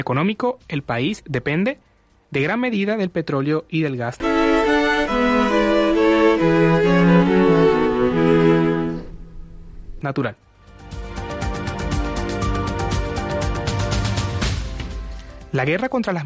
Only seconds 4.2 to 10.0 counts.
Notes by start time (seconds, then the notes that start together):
4.20 C#4 E4 A4 E5
4.65 D4 F#5
5.06 G#3 B3 B4 E5
5.50 E4 D5
5.93 A3 A4 C#5
6.37 E3 G#4 B4
6.83 F3 C#4 C#5
7.06 B4
7.25 F#3 F#4 A4
7.46 E3
7.70 D#3 B3
7.92 B2
8.09 E3 E4 G#4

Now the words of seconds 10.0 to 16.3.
natural. La guerra contra las